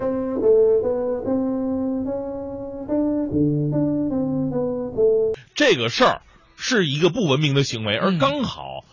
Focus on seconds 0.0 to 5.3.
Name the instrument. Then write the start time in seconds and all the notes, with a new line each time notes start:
tuba
0.00 C4
0.41 A3
0.82 B3
1.25 C4
2.05 C#4
2.88 D4
3.31 D3
3.72 D4
4.10 C4
4.51 B3
4.95 A3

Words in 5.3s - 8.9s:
这个事儿是一个不文明的行为，而嗯刚好